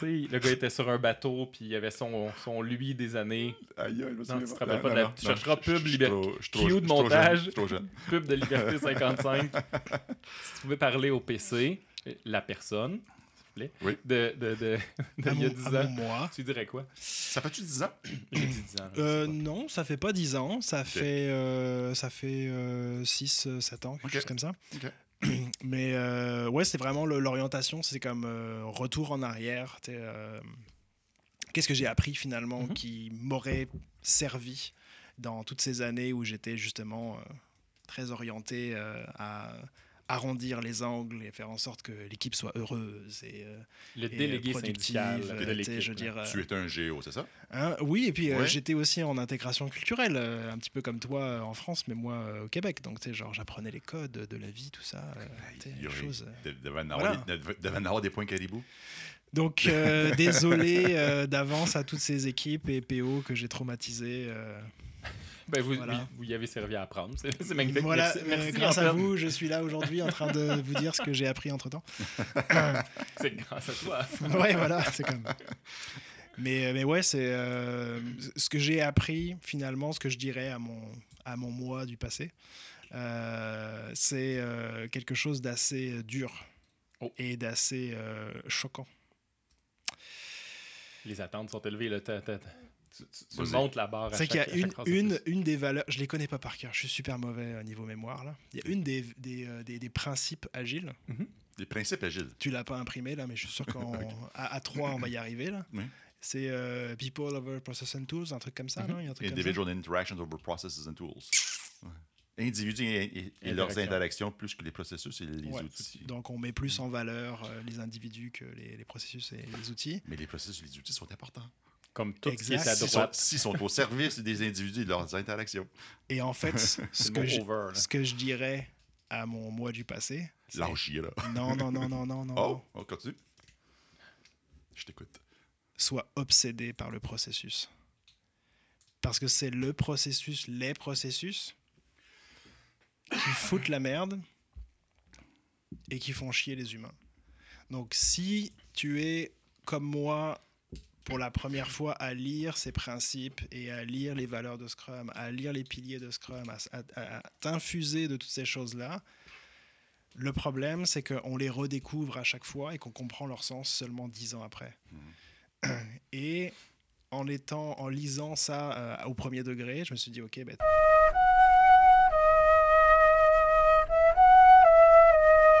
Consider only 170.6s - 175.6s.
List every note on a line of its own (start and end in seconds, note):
170.60 171.10 D#5
171.12 172.10 F#5
172.10 173.85 D#5
173.88 174.13 E5
174.14 174.64 F#5
174.64 175.12 E5
175.12 175.60 D#5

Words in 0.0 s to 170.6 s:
tu sais. le gars était sur un bateau, puis il avait son, son lui des années. Aïe, aïe, Non, tu te pas. rappelles pas de la- non, tu non, chercheras pub je suis Liber- trop- je suis trop- Cue je de suis trop jeune, montage. trop jeune. Pub de Liberté 55. si tu pouvais parler au PC, la personne, plaît, Oui. de, de, de, de il y a mon, 10 à ans, mois. tu dirais quoi? Ça fait-tu 10 ans? J'ai dit 10 ans. Euh, non, ça fait pas 10 ans, ça fait, euh, ça fait 6, 7 ans, quelque Ok. chose comme ça. Ok. Mais euh, ouais, c'est vraiment l'orientation, c'est comme euh, retour en arrière. euh, Qu'est-ce que j'ai appris finalement Mhm. qui m'aurait servi dans toutes ces années où j'étais justement euh, très orienté euh, à arrondir les angles et faire en sorte que l'équipe soit heureuse et, euh, Le et, délégué productive. syndical je veux dire, Tu es un géo, c'est ça? Hein, oui, et puis euh, Ouais. j'étais aussi en intégration culturelle, euh, un petit peu comme toi euh, en France, mais moi euh, au Québec. Donc, tu sais, genre, j'apprenais les codes de la vie, tout ça. euh, Il y Voilà. des- points caribou. Donc, euh, désolé euh, d'avance à toutes ces équipes et PO que j'ai traumatisées. euh. Ben, vous, Voilà. oui, vous y avez servi à apprendre. C'est magnifique. voilà, merci, euh, merci, grâce à vous, je suis là aujourd'hui en train de vous dire ce que j'ai appris entre temps. C'est grâce à toi. ouais, voilà, c'est comme. Mais, mais ouais, c'est euh, ce que j'ai appris finalement, ce que je dirais à mon, à mon moi du passé. euh, c'est euh, quelque chose d'assez dur Oh. et d'assez euh, choquant. Les attentes sont élevées. Là, tu tu- tu Vas-y. montes la barre. C'est qu'il y a une, une, une des valeurs, je les connais pas par cœur, je suis super mauvais au niveau mémoire là. Il y a une des, des, euh, des, des principes agiles, Des principes agiles. tu l'as pas imprimé là, mais je suis sûr qu'à à, trois on va y arriver là. Oui. C'est euh, People over Process and Tools, un truc comme ça, non? Il y a un truc comme ça? Individual interactions over processes and tools. Ouais. Individus et, et- et leurs Interaction. interactions plus que les processus et les Ouais. outils. Donc on met plus en valeur euh, les individus que les, les processus et les outils. Mais les processus et les outils sont importants. Comme tout ce qui est Exact. à S'ils sont, droite. s'ils sont au service des individus et de leurs interactions. Et en fait, ce que, je, over. ce que je dirais à mon moi du passé, Lâche là. non, non, non, non, non, non, Oh, on continue. Je t'écoute. sois obsédé par le processus. Parce que c'est le processus, les processus qui foutent la merde et qui font chier les humains. Donc si tu es comme moi pour la première fois à lire ces principes et à lire les valeurs de Scrum, à lire les piliers de Scrum, à, à- à t'infuser de toutes ces choses-là, le problème, c'est qu'on les redécouvre à chaque fois et qu'on comprend leur sens seulement dix ans après. Et en étant, en lisant ça euh, au premier degré, je me suis dit, ok, bah,